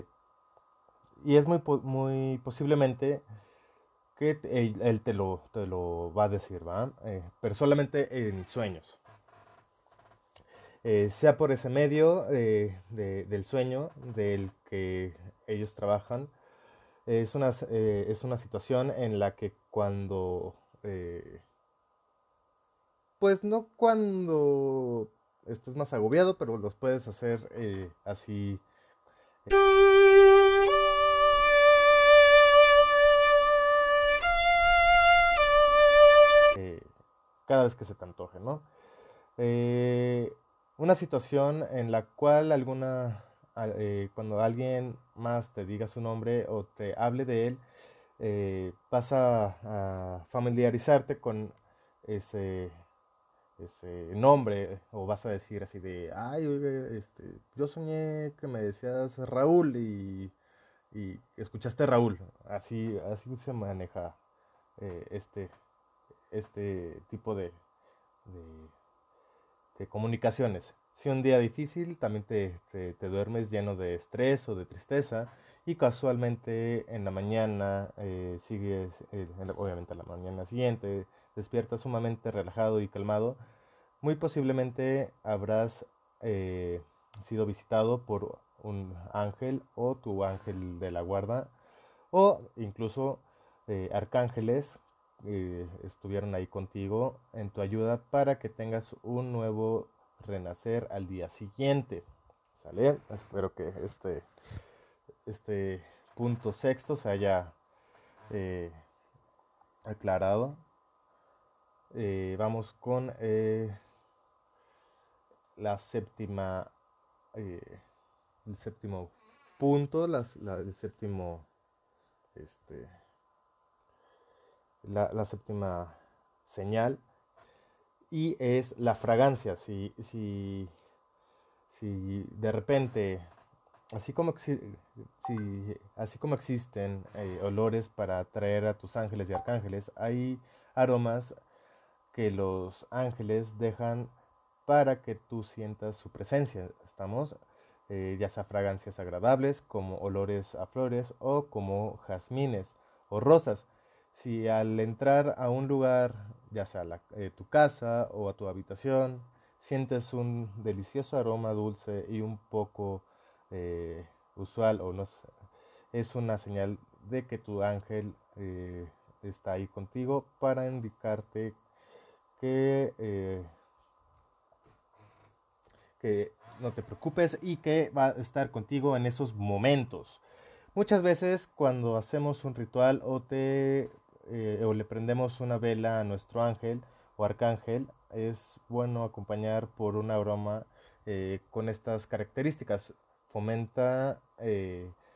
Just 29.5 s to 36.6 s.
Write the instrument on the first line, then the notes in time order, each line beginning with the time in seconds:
violin
29.51 G4
30.67 D5
34.22 F5
35.37 D5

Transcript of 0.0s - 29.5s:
y es muy, muy posiblemente que él, te, lo, te, lo, va a decir, ¿va? Eh, pero solamente en sueños. Eh, sea por ese medio eh, del sueño del que ellos trabajan, es una, es una situación en la que cuando, pues no cuando estés más agobiado, pero los puedes hacer así